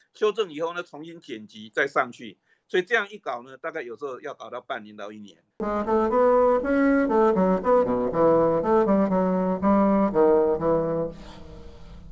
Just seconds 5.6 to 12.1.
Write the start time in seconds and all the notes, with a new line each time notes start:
5.60 G#3
5.85 A3
6.09 B3
6.63 C#4
7.08 A3
7.34 F#3
7.62 B3
7.84 B2
8.12 E3
8.62 A3
8.85 G3
9.09 F#3
9.61 G3
10.12 D#3
10.58 E3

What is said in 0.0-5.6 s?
修正以后呢，重新剪辑再上去。所以这样一搞呢，大概有时候要搞到半年到一年。